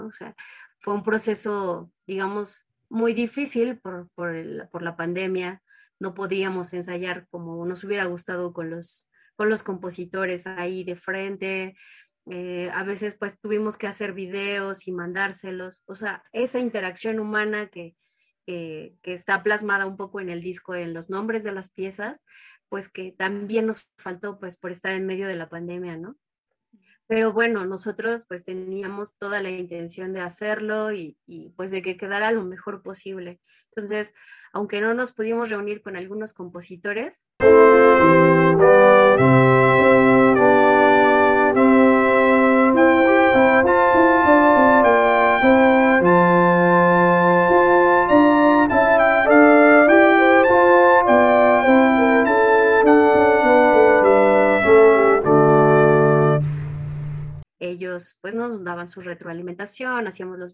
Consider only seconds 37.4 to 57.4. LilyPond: <<
  \new Staff \with { instrumentName = "trumpet" } { \time 4/4 \tempo 4 = 101 c''2 d''4 e''4~ | e''4 d''2 e''4~ | e''4 g''4. a''4.~ | a''8 g''2 a''4.~ |
a''2 ais''4 a''8 g''8 | f''4 g''4 a''4 g''4~ | g''4 a''4 fis''2 | e''2 d''2 | }
  \new Staff \with { instrumentName = "horn" } { \time 4/4 e'8 f'8 g'2.~ | g'1~ | g'4 c''2~ c''8 d''8~ | d''4. c''2~ c''8~ |
c''2 d''4 e''4 | d''4. c''4. d''4 | c''8 ais'8 a'2 b'4~ | b'4 a'8 g'8 fis'2 | }
  \new Staff \with { instrumentName = "trombone" } { \time 4/4 c'2 b4 c'4~ | c'4 d'2 c'4~ | c'4. g'8 e'8 f'4.~ | f'4. e'4 f'4.~ |
f'2. e'4 | a'4 g'4 f'2 | e'2 d'2~ | d'4 cis'4 a2 | }
  \new Staff \with { instrumentName = "tuba" } { \time 4/4 a4 e4 g4 c4 | c'4 b2 c'4~ | c'4 e'4 c'8 f'8 e'8 d'8 | c'8 ais4 c'4 f4.~ |
f4 f'4 d'4 cis'4 | d'4 e'4 f'4 b4 | c'4 cis'4 d'8 cis'8 b8 a8 | g4 a4 d2 | }
>>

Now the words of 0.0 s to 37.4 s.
O sea, fue un proceso, digamos, muy difícil por, la pandemia, no podíamos ensayar como nos hubiera gustado con los, con los compositores ahí de frente, eh, a veces pues tuvimos que hacer videos y mandárselos, o sea, esa interacción humana que, que está plasmada un poco en el disco, en los nombres de las piezas, pues que también nos faltó pues por estar en medio de la pandemia, ¿no? Pero bueno, nosotros pues teníamos toda la intención de hacerlo y, y, pues de que quedara lo mejor posible. Entonces, aunque no nos pudimos reunir con algunos compositores,